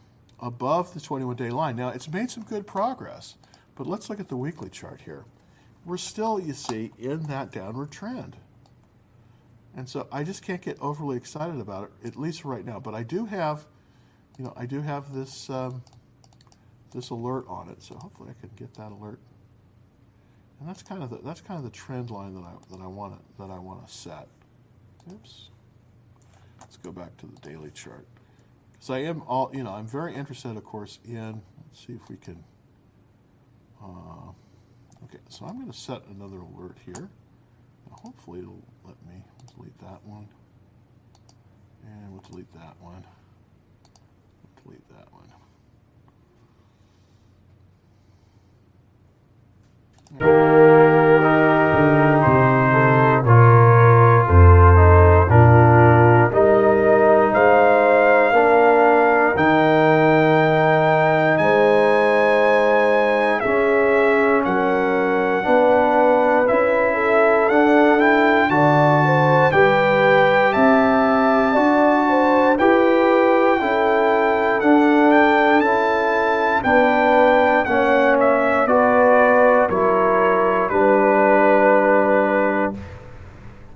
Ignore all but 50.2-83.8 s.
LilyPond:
<<
  \new Staff \with { instrumentName = "trumpet" } { \time 4/4 \tempo 4 = 59 ais'2 c''4 cis''4 | c''4 ais'4 dis''4 f''4~ | f''4 g''2 gis''4~ | gis''4 e''4 fis''2 |
e''4 fis''8 g''8 a''4 g''4 | a''2 g''2 | fis''8 g''8 a''4 g''4 fis''8 e''8 | d''4 cis''4 b'2 | }
  \new Staff \with { instrumentName = "horn" } { \time 4/4 g'2~ g'8 a'8 ais'4 | a'4 f'4 ais'4 c''4 | ais'2. c''4~ | c''4 gis'4 ais'4 b'4~ |
b'8 a'4. d''8 c''8 b'4 | e''4 d''8 c''8 b'4 a'4~ | a'2 b'4 cis''4 | b'4 ais'4 b'2 | }
  \new Staff \with { instrumentName = "trombone" } { \time 4/4 ais4 dis'2 f'4~ | f'8 dis'8 d'4 dis'2 | d'4 dis'2.~ | dis'4 cis'2 d'4 |
e'4 d'8 e'8 fis'4 g'4~ | g'4 fis'4 g'4 e'4 | d'4 e'4 d'4 cis'4 | fis'4 e'4 d'2 | }
  \new Staff \with { instrumentName = "tuba" } { \time 4/4 dis4. d8 c4 ais,4 | f,4 ais,4 g4 gis4 | ais4 dis2 gis4~ | gis4 cis'4 fis4 b4 |
cis'4 d'4 d4 g4 | c'4 d'4 e'4 cis'4 | d'4 cis'4 b4 ais4 | b4 fis4 g2 | }
>>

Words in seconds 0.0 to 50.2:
above the 21-day line. Now it's made some good progress, but let's look at the weekly chart here. We're still, you see, in that downward trend. And so I just can't get overly excited about it, at least right now. But I do have, you know, I do have this um, this alert on it, so hopefully I can get that alert. And that's kind of the that's kind of the trend line that I that I want to that I want to set. Oops. Let's go back to the daily chart. So I am all you know. I'm very interested, of course, in. Let's see if we can. Uh, okay, so I'm going to set another alert here. Now hopefully it'll let me delete that one. And we'll delete that one. We'll delete that one. All